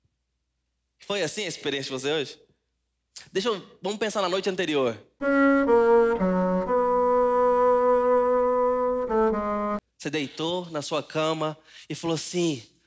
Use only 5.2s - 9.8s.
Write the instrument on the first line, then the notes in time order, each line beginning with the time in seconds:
bassoon
5.21 C#4
5.66 A#3
6.19 F#3
6.65 B3
9.08 A3
9.31 G#3